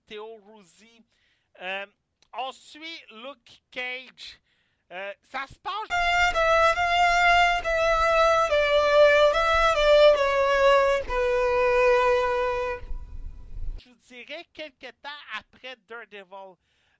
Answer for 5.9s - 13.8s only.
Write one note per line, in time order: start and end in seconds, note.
5.90 6.33 F5
6.34 6.75 E5
6.75 7.61 F5
7.64 8.49 E5
8.49 9.33 D5
9.33 9.75 E5
9.75 10.15 D5
10.15 11.01 C#5
11.08 12.79 B4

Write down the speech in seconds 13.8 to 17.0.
je vous dirais, quelques temps après Daredevil.